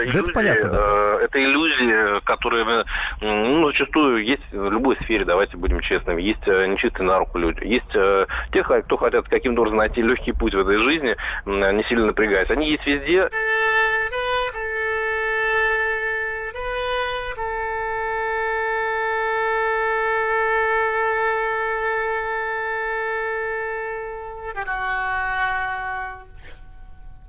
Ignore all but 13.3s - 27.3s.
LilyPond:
\new Staff \with { instrumentName = "oboe" } { \time 4/4 \tempo 4 = 148 a'2 b'4 a'4~ | a'1 | b'2 a'2~ | a'1~ |
a'1~ | a'1~ | a'2.~ a'8. g'16 | fis'1 | }